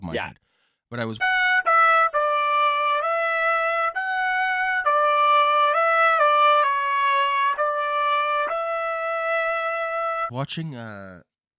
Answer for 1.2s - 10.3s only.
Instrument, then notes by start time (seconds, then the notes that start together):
trumpet
1.20 F#5
1.65 E5
2.13 D5
3.01 E5
3.94 F#5
4.84 D5
5.74 E5
6.19 D5
6.63 C#5
7.57 D5
8.49 E5